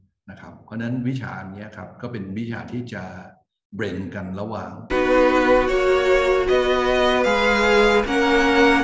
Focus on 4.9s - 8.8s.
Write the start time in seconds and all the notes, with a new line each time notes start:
4.90 B3 D#4 F#4 B4
5.66 A#3 F#4 C#5
6.48 B3 B4 D#5
7.23 G#3 G#4 F5
8.05 A#3 C#4 A#4 F#5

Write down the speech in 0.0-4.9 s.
นะครับเพราะนั้นวิชานี้ครับก็เป็นวิชาที่จะเบรนกันระหว่าง